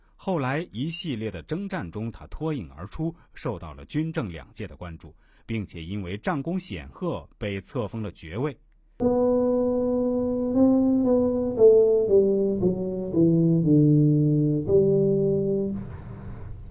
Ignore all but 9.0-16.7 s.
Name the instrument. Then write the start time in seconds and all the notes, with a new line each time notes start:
tuba
9.00 B3
10.54 C4
11.04 B3
11.57 A3
12.08 G3
12.61 F#3
13.13 E3
13.63 D3
14.67 G3